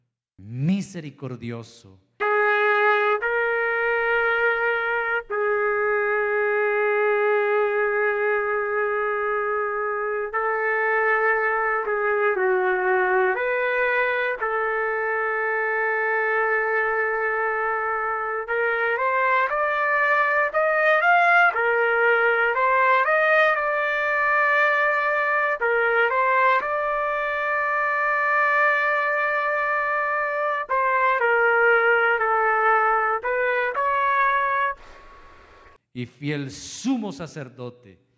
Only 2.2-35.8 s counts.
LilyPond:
\new Staff \with { instrumentName = "trumpet" } { \time 4/4 \tempo 4 = 59 gis'4 ais'2 gis'4~ | gis'1 | a'4. gis'8 fis'4 b'4 | a'1 |
ais'8 c''8 d''4 dis''8 f''8 ais'4 | c''8 dis''8 d''2 ais'8 c''8 | d''1 | c''8 ais'4 a'4 b'8 cis''4 | }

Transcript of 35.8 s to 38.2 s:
y fiel sumo sacerdote